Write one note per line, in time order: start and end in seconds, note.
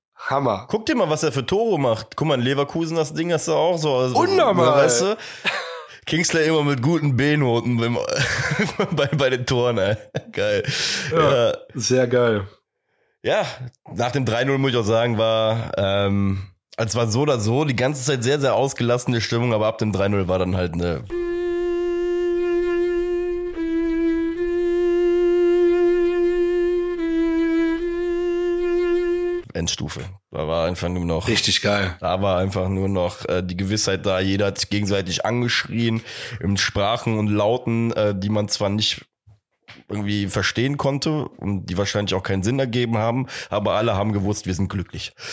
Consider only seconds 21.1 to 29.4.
21.10 23.53 F4
23.55 24.36 E4
24.36 26.97 F4
26.97 27.79 E4
27.79 29.41 F4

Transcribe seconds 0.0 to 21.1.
Hammer. Guck dir mal, was er für Tore macht. Guck mal, in Leverkusen, das Ding hast du auch so. Also, Unnormal. Weißt du? Kingsley immer mit guten B-Noten bei, bei den Toren, ey. Geil. Ja, ja. Sehr geil. Ja, nach dem 3-0 muss ich auch sagen, war, ähm, also es war so oder so, die ganze Zeit sehr, sehr ausgelassene Stimmung, aber ab dem 3-0 war dann halt eine